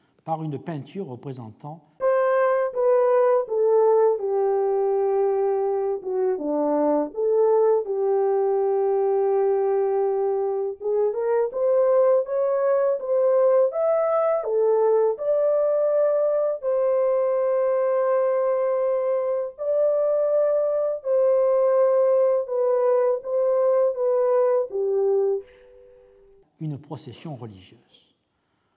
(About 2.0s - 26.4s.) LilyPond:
\new Staff \with { instrumentName = "horn" } { \time 4/4 \tempo 4 = 82 c''4 b'4 a'4 g'4~ | g'4. fis'8 d'4 a'4 | g'1 | gis'8 ais'8 c''4 cis''4 c''4 |
e''4 a'4 d''2 | c''1 | d''2 c''2 | b'4 c''4 b'4 g'4 | }